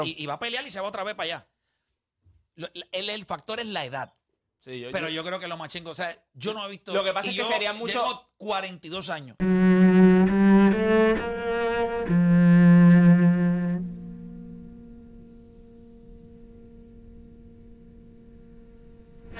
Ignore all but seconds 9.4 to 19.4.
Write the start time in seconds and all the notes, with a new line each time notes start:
9.40 F#3
10.29 G3
10.72 A3
11.19 A#3
12.08 F3
13.77 A#3